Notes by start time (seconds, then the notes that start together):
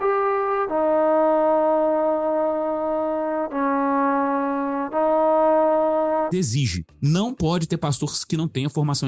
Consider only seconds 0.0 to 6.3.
0.00 G4
0.68 D#4
3.50 C#4
4.91 D#4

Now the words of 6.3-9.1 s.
exige. Não pode ter pastores que não tenham formação